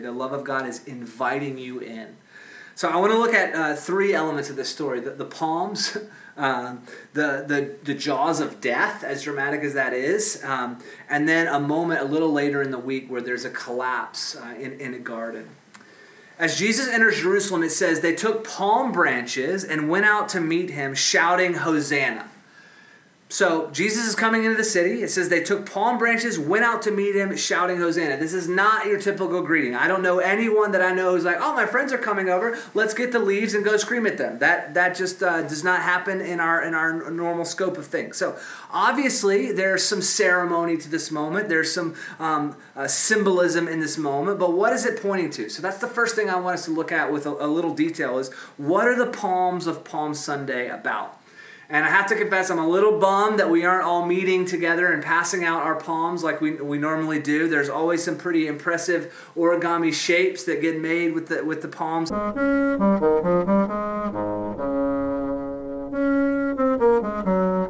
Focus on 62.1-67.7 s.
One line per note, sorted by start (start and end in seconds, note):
62.10 62.32 G#3
62.34 62.78 C#4
62.78 63.00 G3
63.00 63.22 D#3
63.22 63.45 F3
63.45 63.67 G3
63.67 64.11 G#3
64.11 64.56 G#2
64.56 65.91 C#3
65.91 66.56 C#4
66.56 66.78 C4
66.79 67.01 A#3
67.01 67.23 G#3
67.24 67.69 F#3